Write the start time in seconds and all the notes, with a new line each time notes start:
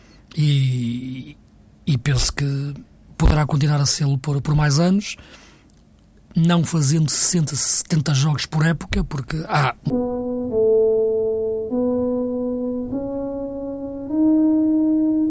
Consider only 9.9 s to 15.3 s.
9.90 B3
10.49 A3
11.70 B3
12.91 C#4
14.09 D#4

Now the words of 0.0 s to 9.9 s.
E, e penso que poderá continuar a ser por, por mais anos não fazendo 60, 70 jogos por época, porque há